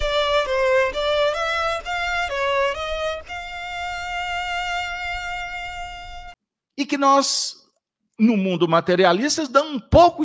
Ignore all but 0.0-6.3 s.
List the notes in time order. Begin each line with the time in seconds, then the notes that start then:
0.00 D5
0.46 C5
0.93 D5
1.34 E5
1.85 F5
2.29 C#5
2.74 D#5
3.28 F5